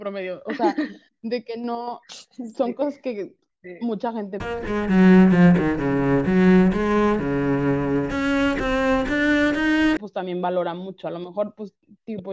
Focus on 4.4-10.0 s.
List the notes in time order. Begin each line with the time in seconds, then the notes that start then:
4.40 A#3
4.66 G#3
4.88 F#3
5.31 F3
5.58 D#3
5.78 C#3
6.25 F#3
6.72 G#3
7.19 C#3
8.10 C#4
8.59 C4
9.08 D4
9.54 D#4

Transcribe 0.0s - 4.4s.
promedio, o sea, de que no, son cosas que Sí. mucha gente